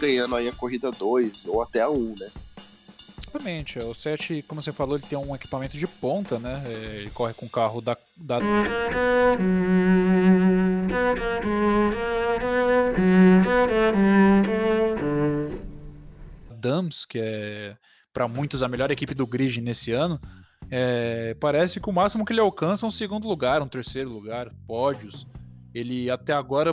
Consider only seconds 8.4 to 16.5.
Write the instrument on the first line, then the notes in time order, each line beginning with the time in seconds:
cello
8.40 G#3
8.66 A#3
8.92 B3
9.38 F#3
10.91 B3
11.17 A#3
11.43 G#3
11.92 A#3
12.41 B3
12.96 F#3
13.44 B3
13.68 A3
13.93 G3
14.46 A3
15.00 D3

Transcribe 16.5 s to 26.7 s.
Dams, que é para muitos a melhor equipe do grid nesse ano. É, parece que o máximo que ele alcança é um segundo lugar, um terceiro lugar, pódios. Ele até agora